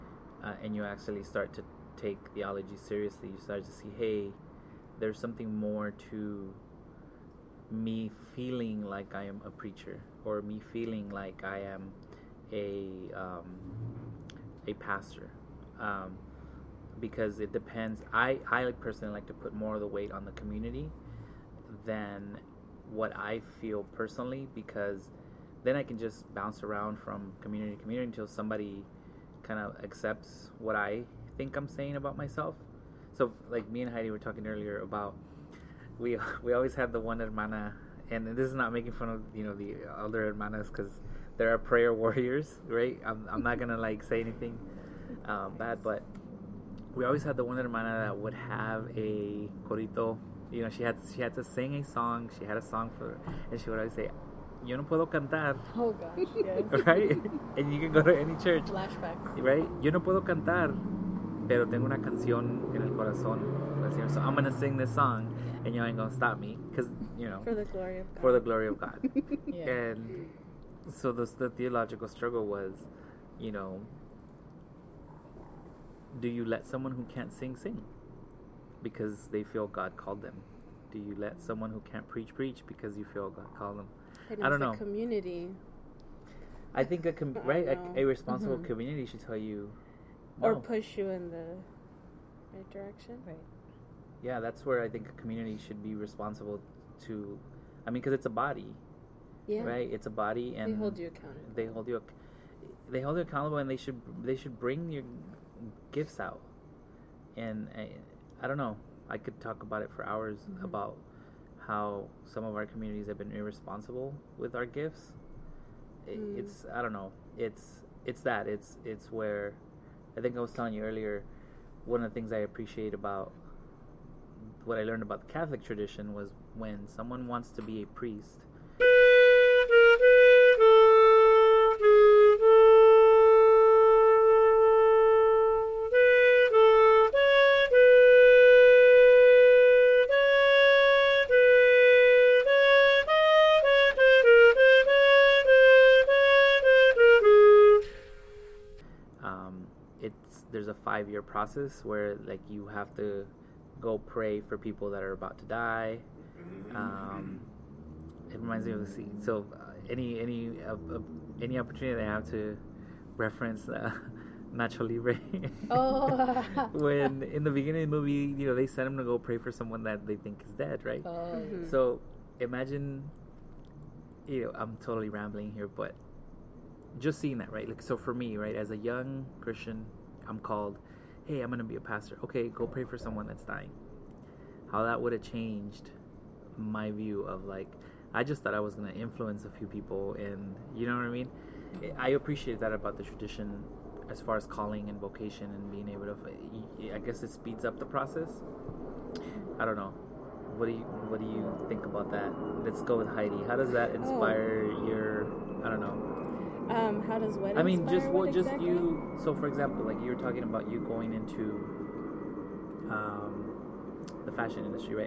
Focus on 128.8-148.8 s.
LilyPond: \new Staff \with { instrumentName = "clarinet" } { \time 4/4 \tempo 4 = 101 b'4. ais'8 b'4 a'4~ | a'4 gis'4 a'2~ | a'1 | b'4 a'4 cis''4 b'4~ |
b'2. cis''4~ | cis''4 b'2 cis''4 | dis''4 cis''8 c''8 ais'8 c''8 cis''4 | c''4 cis''4 c''8 ais'8 gis'4 | }